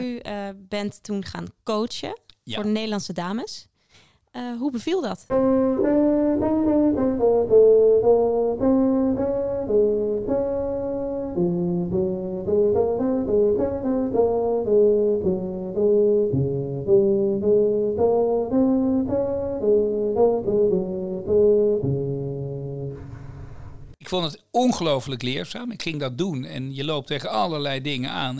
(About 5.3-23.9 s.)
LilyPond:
\new Staff \with { instrumentName = "tuba" } { \time 4/4 \tempo 4 = 109 c'4 d'4 dis'8 d'8 c'8 ais8 | a4 ais4 c'4 cis'4 | gis4 cis'2 f4 | fis4 gis8 ais8 c'8 gis8 cis'8 c'8 |
ais4 gis4 fis4 gis4 | cis4 g4 gis4 ais4 | c'4 cis'4 gis4 ais8 gis8 | fis4 gis4 cis2 | }